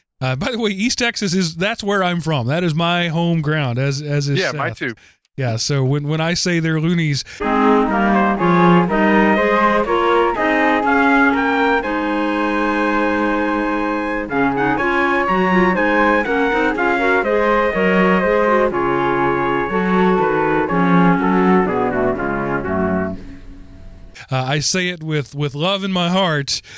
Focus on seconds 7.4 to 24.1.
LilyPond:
<<
  \new Staff \with { instrumentName = "trumpet" } { \time 4/4 \tempo 4 = 122 gis'4 ais'8 c''8 cis''4 dis''4~ | dis''4 cis''4 dis''4 f''4 | g''4 gis''2.~ | gis''2 f''8 fis''8 gis''4 |
ais''4 gis''4 fis''4 f''4 | dis''2. cis''4~ | cis''2 b'4 cis''4 | a'4 gis'8 fis'8 f'4 fis'4 | }
  \new Staff \with { instrumentName = "flute" } { \time 4/4 dis'2 gis'4 ais'4 | c''4 ais'4 gis'2 | ais'4 c''2.~ | c''2 gis'4 cis''4~ |
cis''4 c''4 ais'4 gis'8 ais'8 | c''4 cis''4 c''4 gis'4~ | gis'4 a'2 gis'4 | fis'4 d'4 cis'2 | }
  \new Staff \with { instrumentName = "clarinet" } { \time 4/4 c'4 ais4 f'4 dis'4 | gis'4 f'4 dis'4 cis'4~ | cis'4 dis'2.~ | dis'2 cis'8 dis'8 f'4 |
fis'8 f'8 dis'4 cis'8 dis'8 f'8 fis'8 | gis'4 ais'4 gis'8 fis'8 f'4~ | f'4 fis'2 cis'4~ | cis'4 b8 a8 gis4 a4 | }
  \new Staff \with { instrumentName = "cello" } { \time 4/4 gis4 g4 f4 g4 | gis4 ais4 c'4 cis'4 | ais4 gis2.~ | gis2 cis4 cis'4 |
fis4 gis4 ais8 c'8 cis'4 | gis4 fis4 gis4 cis4~ | cis4 fis4 dis4 f4 | fis4 b,4 cis4 fis,4 | }
>>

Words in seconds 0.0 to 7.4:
Uh, by the way, East Texas is that's where I'm from. That is my home ground. As as is yeah, Seth. too. Yeah, so when, when I say they're loonies,